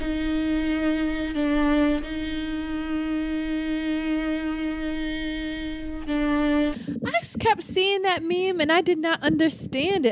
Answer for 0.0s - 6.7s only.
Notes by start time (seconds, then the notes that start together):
0.00 D#4
1.34 D4
2.02 D#4
6.07 D4